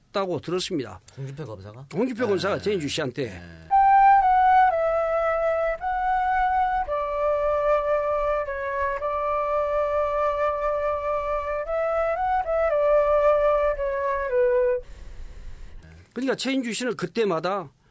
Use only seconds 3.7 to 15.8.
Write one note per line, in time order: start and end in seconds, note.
3.70 4.21 G5
4.21 4.70 F#5
4.70 5.76 E5
5.79 6.86 F#5
6.86 8.46 D5
8.46 8.99 C#5
9.00 11.65 D5
11.65 12.16 E5
12.16 12.42 F#5
12.44 12.69 E5
12.69 13.75 D5
13.76 14.29 C#5
14.29 14.82 B4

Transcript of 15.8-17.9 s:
그러니까 최인주 씨는 그때마다